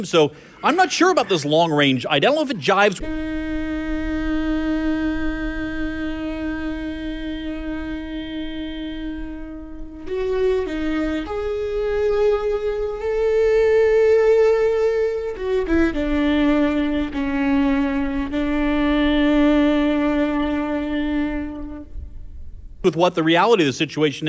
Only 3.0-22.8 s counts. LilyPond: \new Staff \with { instrumentName = "viola" } { \time 4/4 \tempo 4 = 102 dis'1~ | dis'1~ | dis'1 | fis'4 dis'4 gis'2~ |
gis'4 a'2.~ | a'4 fis'8 e'8 d'2 | cis'2 d'2~ | d'1 | }